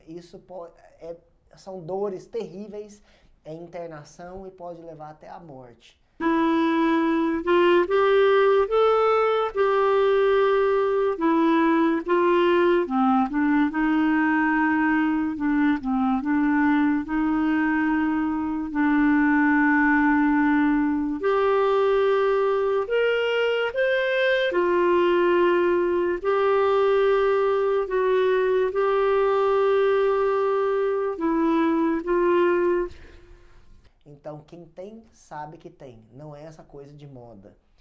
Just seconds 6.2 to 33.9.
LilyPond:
\new Staff \with { instrumentName = "clarinet" } { \time 4/4 \tempo 4 = 72 e'4. f'8 g'4 a'4 | g'2 e'4 f'4 | c'8 d'8 dis'2 d'8 c'8 | d'4 dis'2 d'4~ |
d'2 g'2 | ais'4 c''4 f'2 | g'2 fis'4 g'4~ | g'2 e'4 f'4 | }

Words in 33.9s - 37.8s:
Então, quem tem, sabe que tem, não é essa coisa de moda.